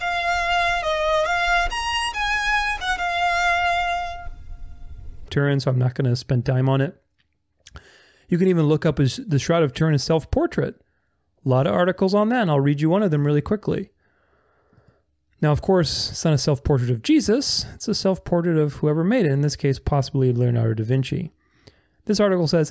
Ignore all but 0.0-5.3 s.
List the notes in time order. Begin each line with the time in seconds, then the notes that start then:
0.00 F5
0.82 D#5
1.25 F5
1.70 A#5
2.13 G#5
2.81 F#5
2.98 F5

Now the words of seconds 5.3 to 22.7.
Turin, so I'm not going to spend time on it. You can even look up as the Shroud of Turin self portrait. A lot of articles on that, and I'll read you one of them really quickly. Now, of course, it's not a self portrait of Jesus, it's a self portrait of whoever made it, in this case, possibly Leonardo da Vinci. This article says